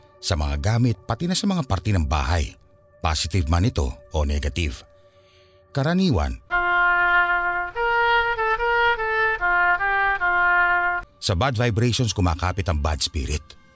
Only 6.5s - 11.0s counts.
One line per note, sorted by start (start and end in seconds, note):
6.50 7.71 F4
7.75 8.36 A#4
8.36 8.57 A4
8.58 8.97 A#4
8.97 9.38 A4
9.39 9.78 F4
9.78 10.19 G4
10.19 11.01 F4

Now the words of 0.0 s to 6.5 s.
sa mga gamit pati na sa mga parte ng bahay. Positive man ito o negative. Karaniwan,